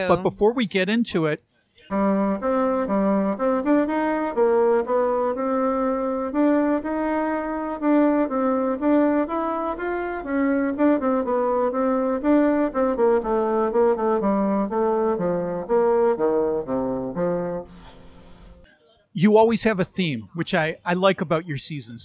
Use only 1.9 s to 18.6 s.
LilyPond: \new Staff \with { instrumentName = "bassoon" } { \time 4/4 \tempo 4 = 122 g4 c'4 g4 c'8 d'8 | dis'4 ais4 b4 c'4~ | c'4 d'4 dis'2 | d'4 c'4 d'4 e'4 |
f'4 cis'4 d'8 c'8 b4 | c'4 d'4 c'8 ais8 a4 | ais8 a8 g4 a4 f4 | ais4 dis4 c4 f4 | }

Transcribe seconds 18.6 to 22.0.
you always have a theme, which I, I like about your seasons.